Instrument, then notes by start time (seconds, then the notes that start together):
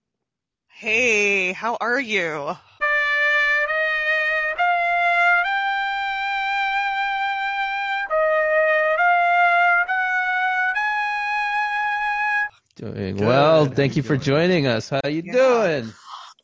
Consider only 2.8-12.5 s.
trumpet
2.80 D5
3.66 D#5
4.57 F5
5.44 G5
8.09 D#5
8.97 F5
9.87 F#5
10.74 G#5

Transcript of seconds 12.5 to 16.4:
Doing Good. well. How thank you, you for joining us. How you yeah. doing?